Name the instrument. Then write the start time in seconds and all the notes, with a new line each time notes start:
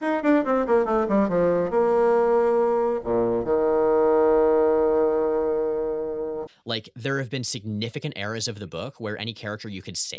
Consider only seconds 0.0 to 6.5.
bassoon
0.01 D#4
0.23 D4
0.44 C4
0.67 A#3
0.85 A3
1.08 G3
1.28 F3
1.70 A#3
3.04 A#2
3.44 D#3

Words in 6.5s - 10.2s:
Like there have been significant eras of the book where any character you could say